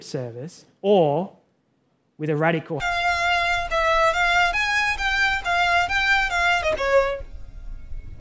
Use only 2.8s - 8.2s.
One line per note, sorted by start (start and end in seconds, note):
2.80 3.68 F5
3.70 4.13 E5
4.13 4.53 F5
4.53 4.97 G#5
4.98 5.41 G5
5.44 5.88 F5
5.88 6.29 G5
6.29 6.62 F5
6.62 6.73 D#5
6.77 7.21 C#5